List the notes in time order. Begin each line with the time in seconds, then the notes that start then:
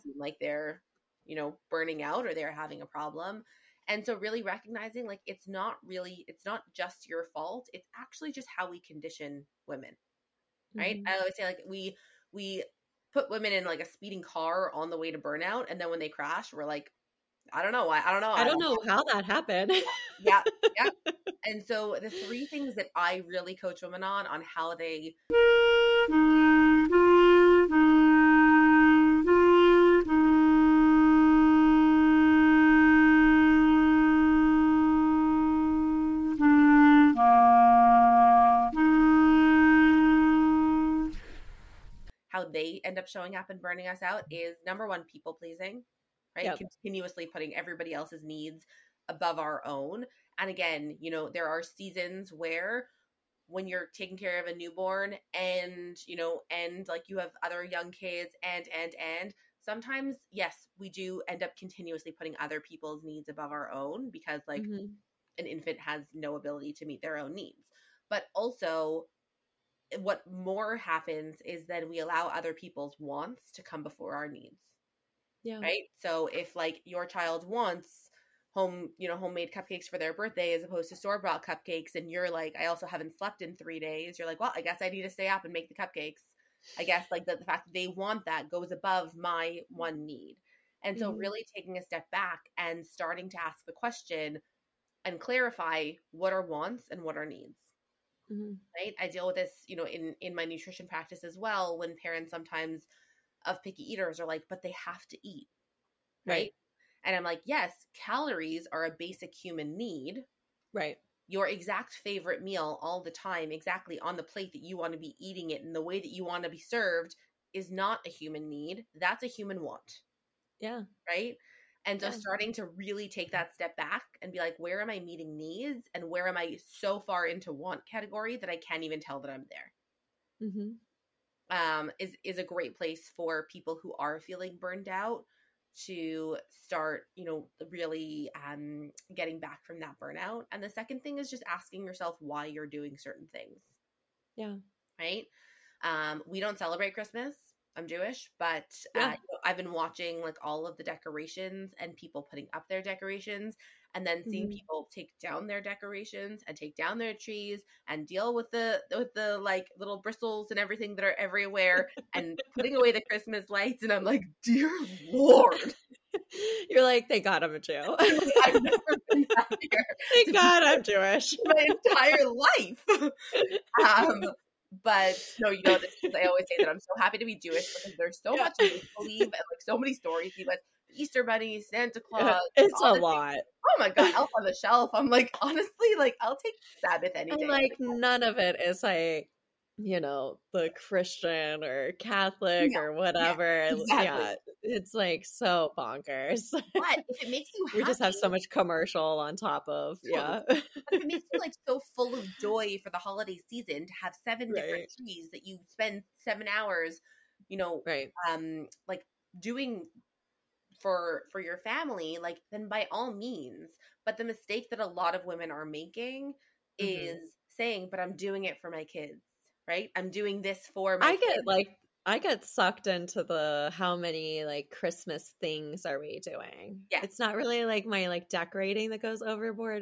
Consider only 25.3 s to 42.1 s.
25.30 A#4
26.08 D#4
26.89 F4
27.68 D#4
29.23 F4
30.05 D#4
36.37 D4
37.14 A#3
38.72 D#4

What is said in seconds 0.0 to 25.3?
seem like they're, you know, burning out or they're having a problem. And so really recognizing like it's not really it's not just your fault. It's actually just how we condition women. Right? Mm-hmm. I always say like we we put women in like a speeding car on the way to burnout and then when they crash we're like I don't know. I, I don't know. I don't know how that happened. yeah. Yeah. And so the three things that I really coach women on on how they